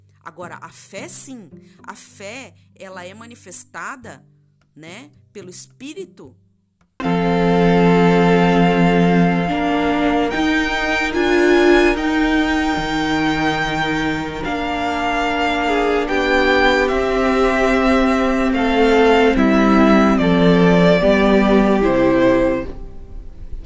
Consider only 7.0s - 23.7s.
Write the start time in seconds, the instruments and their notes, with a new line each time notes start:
7.00 cello F3, viola C4, violin A4 F5
9.48 cello A#3, viola D4, violin A#4
10.29 viola D#4, cello D#4, violin G5
11.13 cello D4, viola F4, violin G#5
11.95 cello D#4, viola D#4, violin G5
12.77 cello D#3
14.43 cello A#3, viola D4, violin F5
15.66 violin G#4
16.07 cello B3, violin G4 G5
16.88 viola C4, cello C4, violin E5
18.52 cello A3, violin A4 F5
19.35 cello G3, violin E4 E5
20.17 cello F3, violin A4 D5
21.00 cello G3, viola B3, violin G4
21.81 cello C3, viola E4, violin C5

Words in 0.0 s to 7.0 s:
Agora, a fé sim, a fé ela é manifestada, né, pelo Espírito